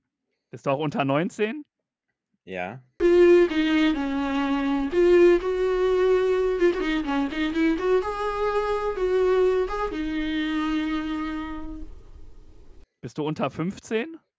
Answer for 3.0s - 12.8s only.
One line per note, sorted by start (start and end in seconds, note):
3.00 3.48 F4
3.50 3.94 D#4
3.94 4.89 C#4
4.92 5.40 F4
5.40 6.59 F#4
6.59 6.71 F4
6.74 6.80 F#4
6.80 7.04 D#4
7.04 7.28 C#4
7.31 7.53 D#4
7.53 7.77 E4
7.78 8.02 F#4
8.02 8.96 G#4
8.96 9.68 F#4
9.68 9.91 G#4
9.91 11.82 D#4